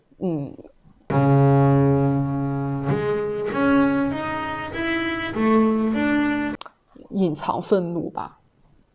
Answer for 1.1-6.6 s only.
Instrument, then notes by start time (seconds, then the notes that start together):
double bass
1.10 C#3
2.89 G#3
3.52 C#4
4.11 D#4
4.73 E4
5.34 A3
5.93 D4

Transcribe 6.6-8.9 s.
隐藏愤怒吧，